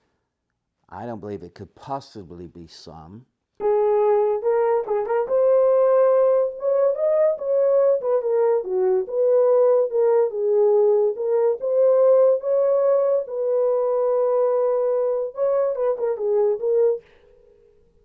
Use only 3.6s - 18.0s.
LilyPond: \new Staff \with { instrumentName = "horn" } { \time 4/4 \tempo 4 = 143 gis'2 ais'4 gis'8 ais'8 | c''2. cis''4 | dis''4 cis''4. b'8 ais'4 | fis'4 b'2 ais'4 |
gis'2 ais'4 c''4~ | c''4 cis''2 b'4~ | b'1 | cis''4 b'8 ais'8 gis'4 ais'4 | }